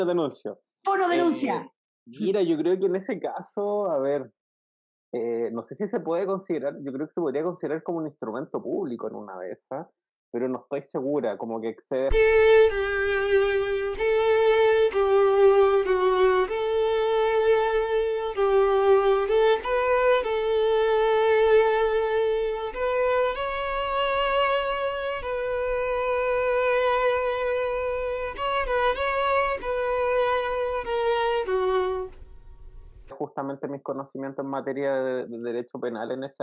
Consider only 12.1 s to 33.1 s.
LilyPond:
\new Staff \with { instrumentName = "violin" } { \time 4/4 \tempo 4 = 96 a'4 g'2 a'4~ | a'8 g'4. fis'4 a'4~ | a'2 g'4. a'8 | b'4 a'2.~ |
a'4 b'4 cis''2~ | cis''4 b'2.~ | b'2 cis''8 b'8 cis''4 | b'2 ais'4 fis'4 | }